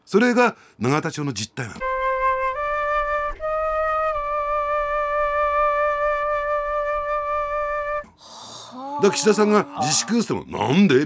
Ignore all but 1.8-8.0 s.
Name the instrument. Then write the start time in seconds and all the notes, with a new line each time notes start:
flute
1.80 C5
2.54 D5
3.39 D#5
4.13 D5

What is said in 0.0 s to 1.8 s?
それが永田町の実態なの。